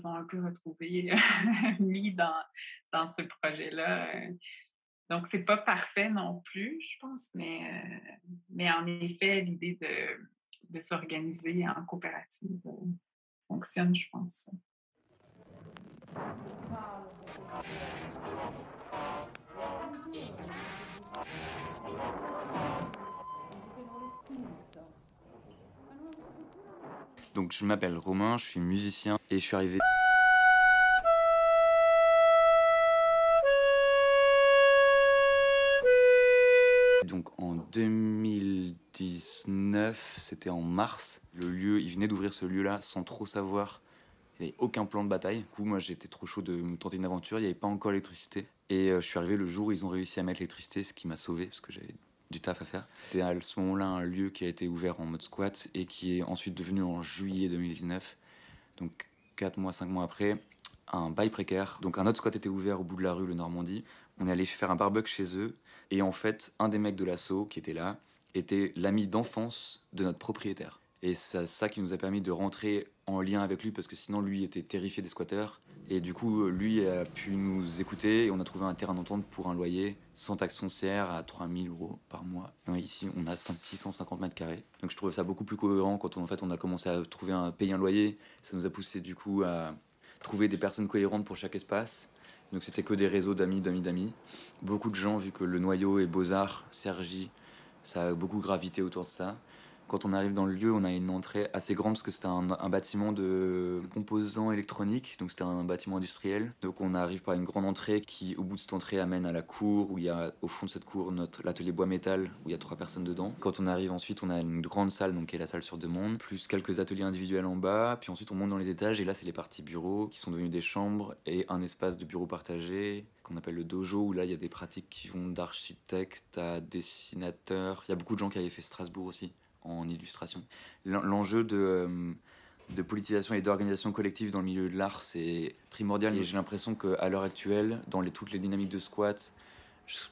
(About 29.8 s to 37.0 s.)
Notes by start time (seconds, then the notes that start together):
29.80 F#5
31.03 E5
33.42 C#5
35.83 B4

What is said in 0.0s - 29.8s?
sont un peu retrouvés mis dans, dans ce projet-là. Donc, c'est pas parfait non plus, je pense, mais, euh, mais en effet, l'idée de, de s'organiser en coopérative euh, fonctionne, je pense. Donc je m'appelle Romain, je suis musicien et je suis arrivé